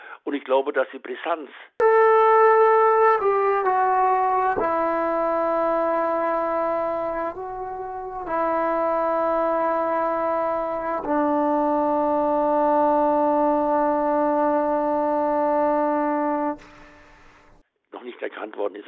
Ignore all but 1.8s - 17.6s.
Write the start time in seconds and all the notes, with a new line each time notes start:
1.80 A4
3.21 G4
3.64 F#4
4.59 E4
7.36 F#4
8.26 E4
11.04 D4